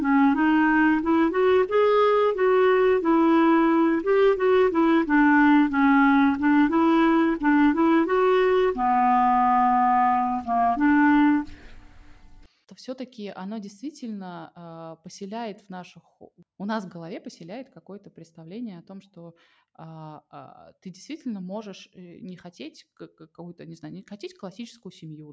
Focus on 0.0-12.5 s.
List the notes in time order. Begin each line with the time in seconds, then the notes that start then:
0.00 C#4
0.33 D#4
1.02 E4
1.30 F#4
1.68 G#4
2.34 F#4
3.00 E4
4.03 G4
4.36 F#4
4.71 E4
5.05 D4
5.69 C#4
6.39 D4
6.69 E4
7.40 D4
7.73 E4
8.05 F#4
8.74 B3
10.44 A#3
10.76 D4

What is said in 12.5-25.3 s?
что все-таки оно действительно э, поселяет в наших, у нас в голове поселяет какое-то представление о том, что а, а, ты действительно можешь э, не хотеть какую-то, не знаю, не хотеть классическую семью,